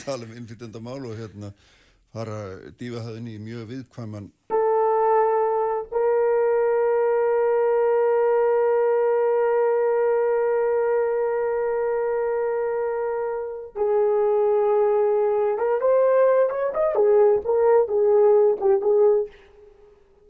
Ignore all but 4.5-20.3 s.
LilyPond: \new Staff \with { instrumentName = "horn" } { \time 4/4 \tempo 4 = 130 a'2. ais'4~ | ais'1~ | ais'1~ | ais'1~ |
ais'1 | gis'1 | ais'8 c''4. cis''8 dis''8 gis'4 | ais'4 gis'4. g'8 gis'4 | }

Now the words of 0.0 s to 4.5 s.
tala um innflytendamál og hérna fara dífa það inn í mjög viðkvæman